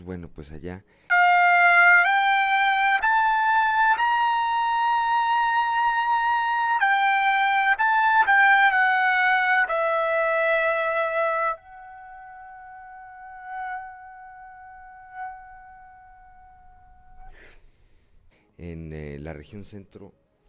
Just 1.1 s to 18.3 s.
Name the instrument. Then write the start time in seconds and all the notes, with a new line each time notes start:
trumpet
1.10 F5
2.04 G5
3.01 A5
3.97 A#5
6.80 G5
7.78 A5
8.26 G5
8.71 F#5
9.68 E5
11.56 F#5